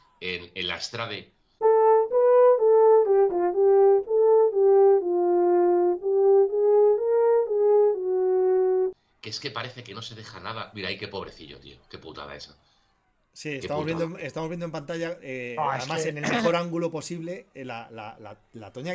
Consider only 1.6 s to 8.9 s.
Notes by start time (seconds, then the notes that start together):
1.61 A4
2.10 B4
2.58 A4
3.05 G4
3.30 F4
3.53 G4
4.06 A4
4.52 G4
5.00 F4
6.01 G4
6.48 G#4
6.97 A#4
7.46 G#4
7.93 F#4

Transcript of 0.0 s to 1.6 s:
en, en la Strade,